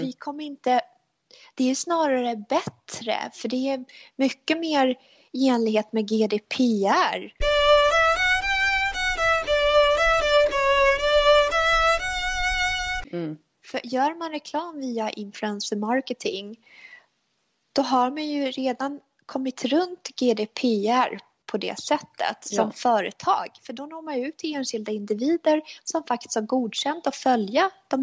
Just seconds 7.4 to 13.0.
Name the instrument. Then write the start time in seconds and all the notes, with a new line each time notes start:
violin
7.41 D5
7.91 E5
8.16 F#5
8.41 G5
8.93 F#5
9.17 E5
9.46 D5
9.97 E5
10.21 D5
10.51 C#5
10.98 D5
11.51 E5
11.99 F#5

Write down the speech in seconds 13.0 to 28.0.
Mm. För gör man reklam via influencer marketing då har man ju redan kommit runt GDPR på det sättet som ja. företag. För då når man ut till enskilda individer som faktiskt har godkänt att följa de